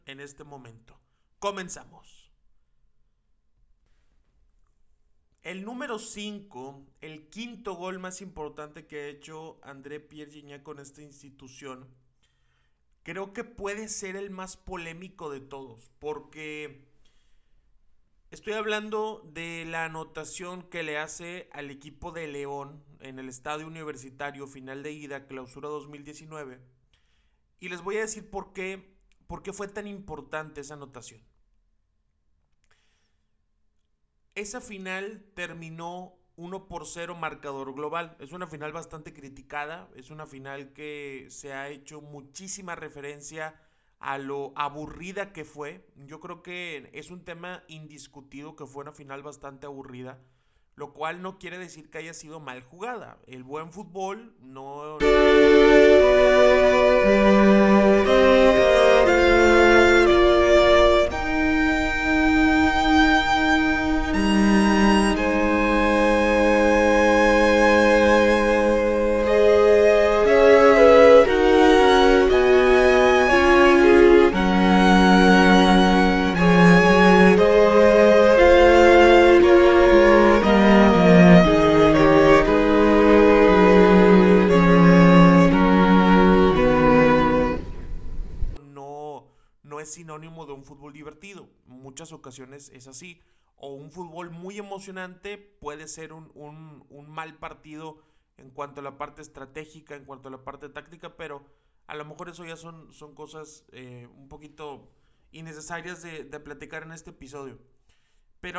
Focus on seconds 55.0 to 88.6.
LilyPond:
<<
  \new Staff \with { instrumentName = "violin" } { \time 4/4 \tempo 4 = 59 d''2. dis''4 | f''4 d''4 g''2~ | g''4 ais''4 gis''2~ | gis''2 dis''4 e''4 |
fis''4 gis''2 fis''4~ | fis''4 gis''4 dis''4 f''4 | cis''4 dis''4. cis''8 b'4~ | b'4 cis''4 ais'4 b'4 | }
  \new Staff \with { instrumentName = "violin" } { \time 4/4 a'4 b'2 c''4~ | c''4 ais'2.~ | ais'2 c''2~ | c''2. cis''8 b'8 |
ais'4 dis''4 cis''8 gis'8 ais'4~ | ais'4 cis''4 c''2 | ais'2 gis'8 g'8 gis'4~ | gis'2 fis'2 | }
  \new Staff \with { instrumentName = "viola" } { \time 4/4 fis'2 g'2 | f'2 dis'2~ | dis'1~ | dis'2 gis'2 |
fis'2 f'4 cis'4~ | cis'4 gis'2 f'4~ | f'4 ais4 dis'2~ | dis'4 cis'2 b4 | }
  \new Staff \with { instrumentName = "cello" } { \time 4/4 d'4 b4 g4 c'8 ais8 | a4 ais4 dis'2~ | dis'4 g4 gis2~ | gis2. cis'4 |
dis'8 cis'8 b4 cis'4 fis4~ | fis4 f8 fis8 gis4 a4 | ais8 gis8 g8 f8 dis4 gis4 | fis4 f4 fis4 dis4 | }
>>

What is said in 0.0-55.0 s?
en este momento. Comenzamos. El número 5, el quinto gol más importante que ha hecho André Pierre Gignac con esta institución, creo que puede ser el más polémico de todos, porque Estoy hablando de la anotación que le hace al equipo de León en el estadio universitario final de ida, clausura 2019. Y les voy a decir por qué, por qué fue tan importante esa anotación. Esa final terminó 1 por 0 marcador global. Es una final bastante criticada, es una final que se ha hecho muchísima referencia a lo aburrida que fue. Yo creo que es un tema indiscutido que fue una final bastante aburrida, lo cual no quiere decir que haya sido mal jugada. El buen fútbol no,